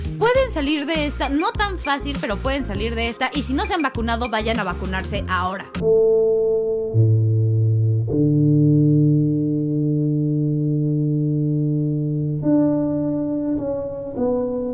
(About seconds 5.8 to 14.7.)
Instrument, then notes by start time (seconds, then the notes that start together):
tuba
5.80 A3
6.93 A2
8.10 D3
12.42 D4
13.57 C#4
14.17 B3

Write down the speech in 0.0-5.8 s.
pueden salir de esta, no tan fácil, pero pueden salir de esta. Y si no se han vacunado, vayan a vacunarse ahora.